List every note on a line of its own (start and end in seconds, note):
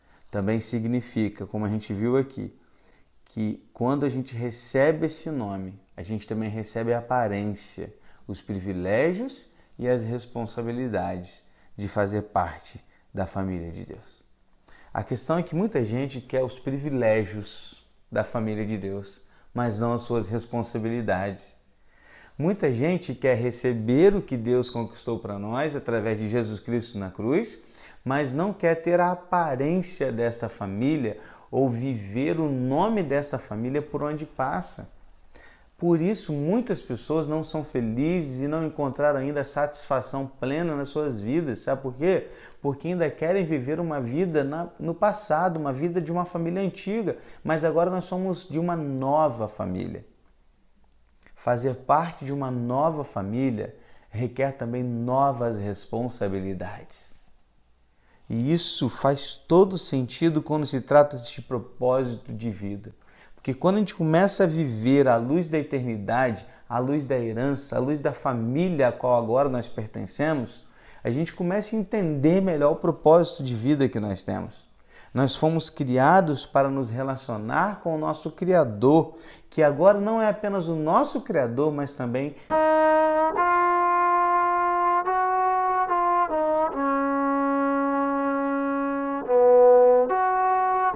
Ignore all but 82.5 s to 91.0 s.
82.50 83.34 D#4
83.36 85.05 F4
85.05 85.88 F#4
85.88 86.29 F4
86.29 86.71 D#4
86.72 89.25 C#4
89.25 90.09 B3
90.09 90.94 F#4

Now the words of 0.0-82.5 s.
também significa, como a gente viu aqui, que quando a gente recebe esse nome, a gente também recebe a aparência, os privilégios e as responsabilidades de fazer parte da família de Deus. A questão é que muita gente quer os privilégios da família de Deus, mas não as suas responsabilidades. Muita gente quer receber o que Deus conquistou para nós através de Jesus Cristo na cruz, mas não quer ter a aparência desta família ou viver o nome desta família por onde passa. Por isso, muitas pessoas não são felizes e não encontraram ainda satisfação plena nas suas vidas. Sabe por quê? Porque ainda querem viver uma vida na, no passado, uma vida de uma família antiga, mas agora nós somos de uma nova família. Fazer parte de uma nova família requer também novas responsabilidades. E isso faz todo sentido quando se trata de propósito de vida. Porque quando a gente começa a viver a luz da eternidade, a luz da herança, a luz da família a qual agora nós pertencemos, a gente começa a entender melhor o propósito de vida que nós temos. Nós fomos criados para nos relacionar com o nosso Criador, que agora não é apenas o nosso Criador, mas também